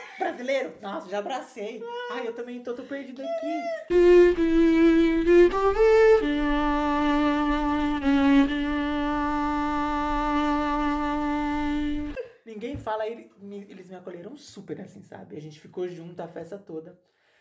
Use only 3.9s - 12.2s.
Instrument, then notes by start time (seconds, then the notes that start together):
viola
3.90 F4
4.37 E4
5.26 F4
5.52 G4
5.75 A4
6.21 D4
8.01 C#4
8.47 D4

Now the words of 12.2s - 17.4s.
Ninguém fala, eles me acolheram super, assim, sabe? A gente ficou junto a festa toda.